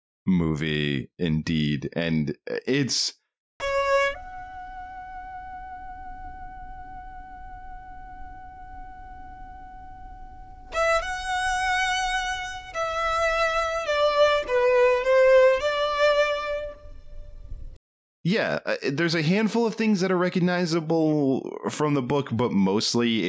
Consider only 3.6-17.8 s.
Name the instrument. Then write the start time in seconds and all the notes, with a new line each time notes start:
violin
3.60 C#5
4.14 F#5
10.73 E5
11.01 F#5
12.73 E5
13.86 D5
14.48 B4
15.03 C5
15.59 D5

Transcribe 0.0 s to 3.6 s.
movie indeed. And it's